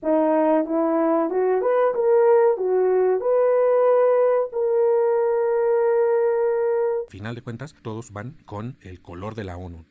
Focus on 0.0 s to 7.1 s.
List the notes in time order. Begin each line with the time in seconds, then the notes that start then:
0.02 D#4
0.65 E4
1.29 F#4
1.61 B4
1.94 A#4
2.57 F#4
3.20 B4
4.52 A#4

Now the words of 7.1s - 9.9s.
final de cuentas todos van con el color de la ONU.